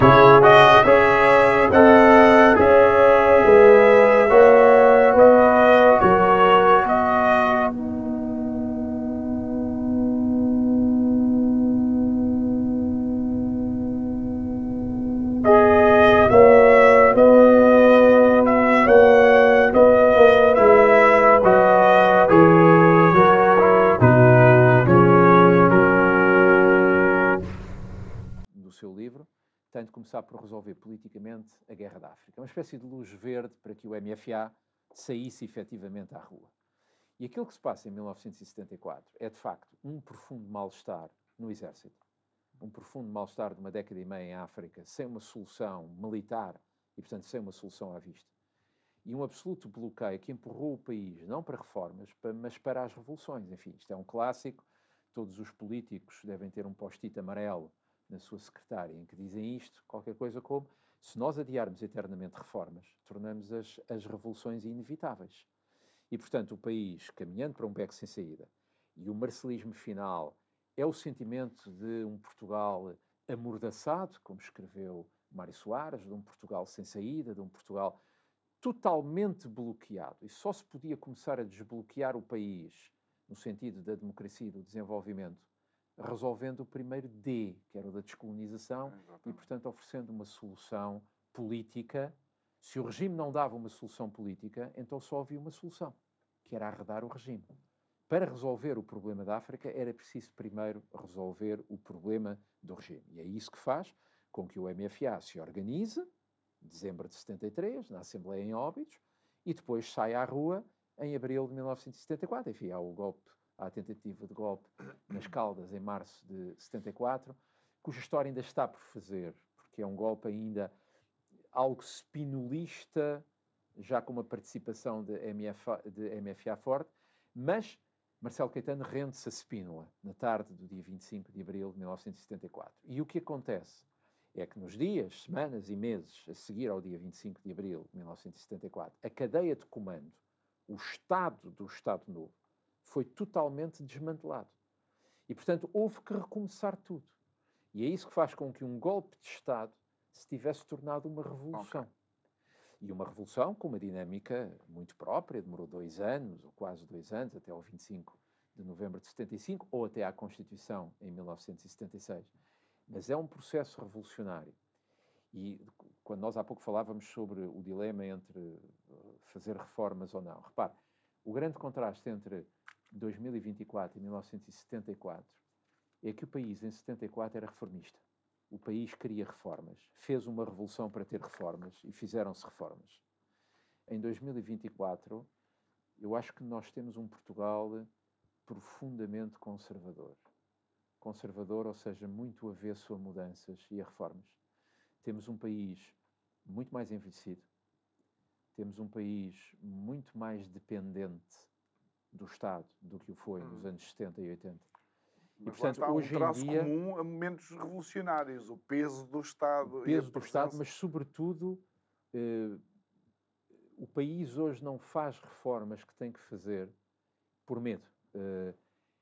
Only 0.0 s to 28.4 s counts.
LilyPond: <<
  \new Staff \with { instrumentName = "trumpet" } { \time 4/4 \tempo 4 = 70 cis''8 dis''8 e''4 fis''4 e''4~ | e''2 dis''4 cis''4 | dis''4 fis''2.~ | fis''1~ |
fis''2 dis''4 e''4 | dis''4. e''8 fis''4 dis''4 | e''4 dis''4 cis''2 | b'4 cis''4 ais'2 | }
  \new Staff \with { instrumentName = "horn" } { \time 4/4 gis'4 cis''4 dis''4 cis''4 | b'4 cis''4 b'4 ais'4 | b'1~ | b'1~ |
b'2. cis''4 | b'2 cis''4 b'4~ | b'2. ais'4 | fis'4 gis'4 fis'2 | }
  \new Staff \with { instrumentName = "trombone" } { \time 4/4 e'8 fis'8 gis'4 a'4 gis'4~ | gis'4 fis'2.~ | fis'4 dis'2.~ | dis'1~ |
dis'2 gis'4 fis'4~ | fis'1 | e'4 fis'4 gis'4 fis'8 e'8 | dis'4 cis'2. | }
  \new Staff \with { instrumentName = "tuba" } { \time 4/4 cis4 cis'4 c'4 cis'4 | gis4 ais4 b4 fis4 | b1~ | b1~ |
b2. ais4 | b2 ais4 b8 ais8 | gis4 fis4 e4 fis4 | b,4 f4 fis2 | }
>>